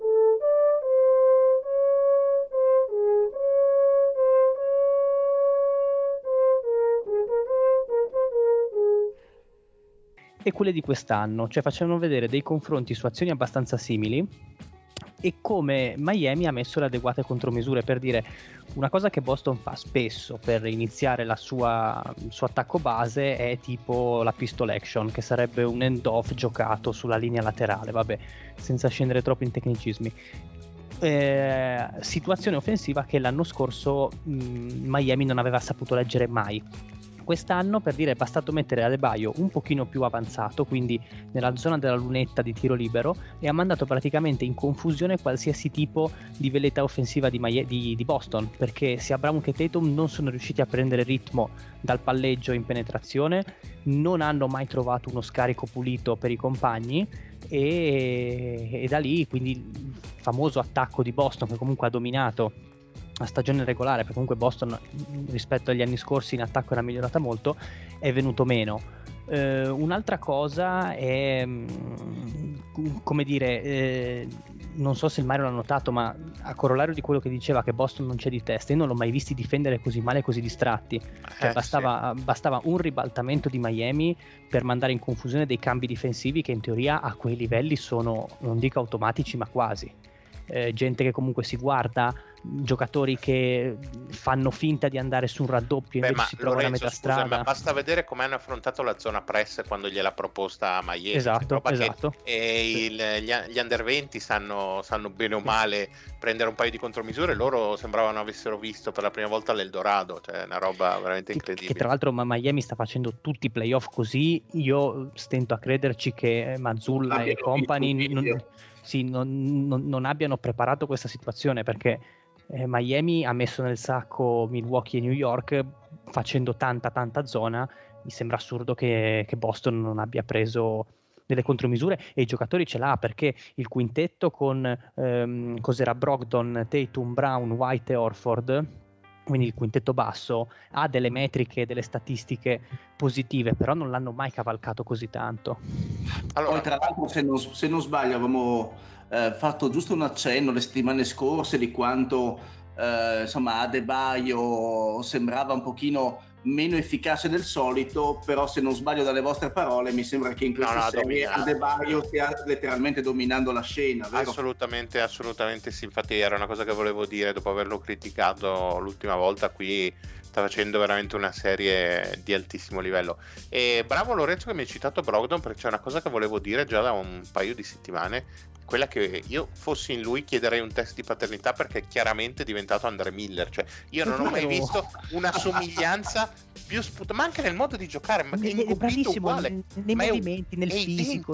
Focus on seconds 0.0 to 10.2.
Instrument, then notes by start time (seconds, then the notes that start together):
horn
0.00 A4
0.40 D5
0.81 C5
1.62 C#5
2.51 C5
2.88 G#4
3.32 C#5
4.15 C5
4.55 C#5
6.23 C5
6.63 A#4
7.06 G#4
7.27 A#4
7.46 C5
7.88 A#4
8.12 C5
8.31 A#4
8.72 G#4